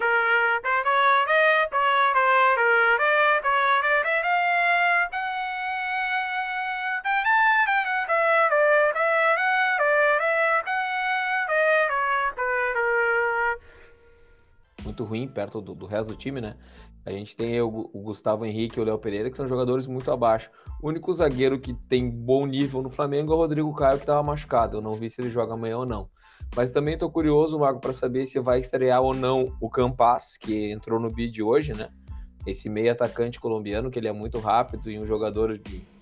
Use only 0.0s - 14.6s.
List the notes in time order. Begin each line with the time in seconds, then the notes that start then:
0.00 A#4
0.64 C5
0.84 C#5
1.26 D#5
1.72 C#5
2.14 C5
2.56 A#4
2.98 D5
3.43 C#5
3.82 D5
4.04 E5
4.23 F5
5.12 F#5
7.03 G5
7.25 A5
7.67 G5
7.85 F#5
8.08 E5
8.50 D5
8.94 E5
9.37 F#5
9.78 D5
10.19 E5
10.66 F#5
11.48 D#5
11.89 C#5
12.37 B4
12.74 A#4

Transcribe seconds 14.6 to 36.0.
muito ruim perto do, do resto do time, né? A gente tem o, o Gustavo Henrique e o Léo Pereira, que são jogadores muito abaixo. O único zagueiro que tem bom nível no Flamengo é o Rodrigo Caio, que estava machucado. Eu não vi se ele joga amanhã ou não. Mas também estou curioso, Mago, para saber se vai estrear ou não o Campas, que entrou no bid hoje, né? Esse meio atacante colombiano, que ele é muito rápido e um jogador de,